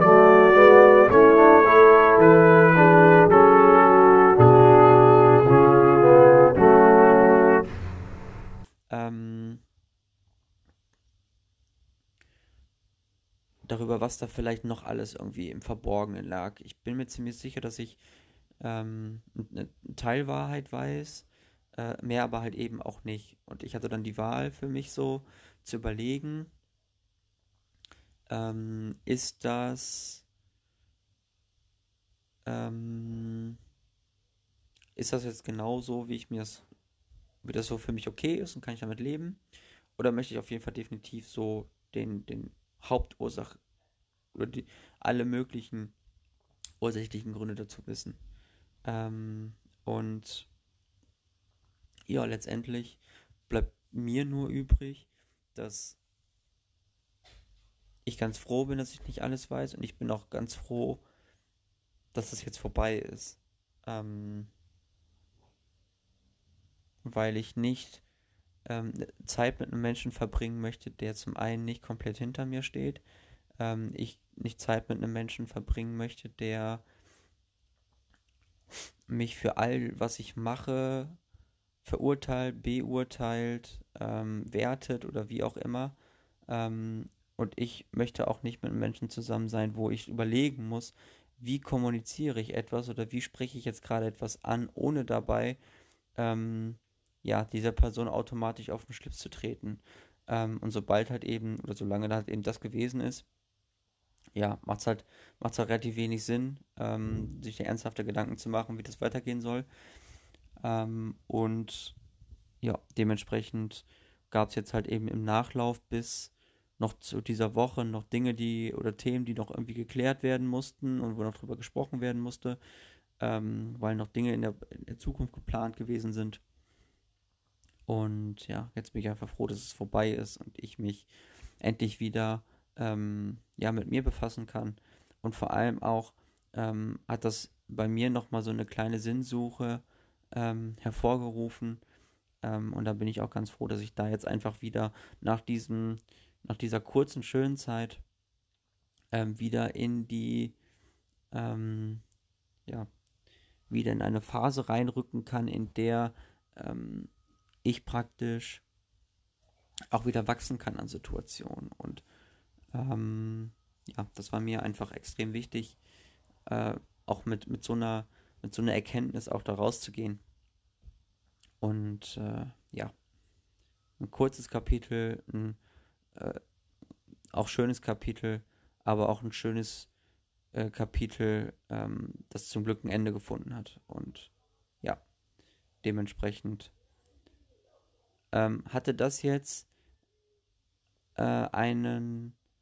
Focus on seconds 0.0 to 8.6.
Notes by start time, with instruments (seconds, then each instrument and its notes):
0.00 tuba F#3, trombone A3, horn F#4, trumpet D5
0.52 tuba G#3, trombone B3
1.09 tuba A3, trombone C#4, horn E4, trumpet C#5
1.35 trombone D4
1.64 trombone E4, horn A4
2.17 tuba E3, trumpet B4
2.75 trombone D4, horn G#4
3.27 tuba F#3, trombone C#4, trumpet A4
3.82 horn F#4
4.35 tuba B2, trombone D4, trumpet G#4
5.45 tuba C#3, trombone C#4, horn F4
6.00 trombone B3
6.55 tuba F#3, trombone A3, horn C#4, trumpet F#4